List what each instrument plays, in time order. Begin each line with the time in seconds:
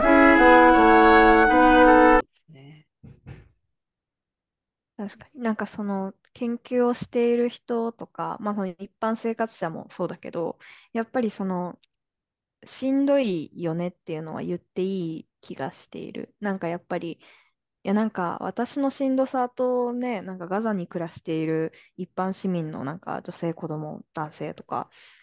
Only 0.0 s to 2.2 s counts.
0.00 bassoon C#4, clarinet E4, oboe G#4, flute E5
0.37 bassoon B3, flute F#5
0.73 bassoon A3, oboe C#5
1.45 bassoon B3, clarinet D#4, oboe B4
1.86 oboe A4